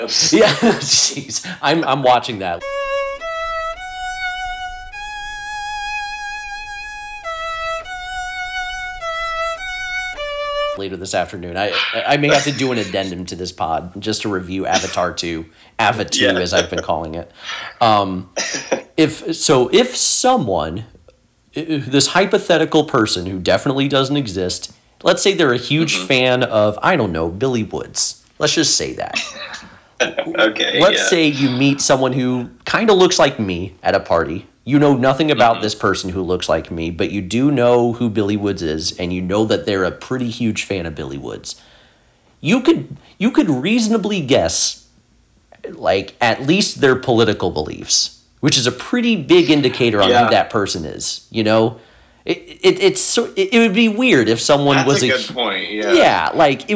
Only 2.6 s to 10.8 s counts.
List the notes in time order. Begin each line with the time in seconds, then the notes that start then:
2.60 C#5
3.20 E5
3.75 F#5
4.91 G#5
7.23 E5
7.85 F#5
9.00 E5
9.57 F#5
10.16 D5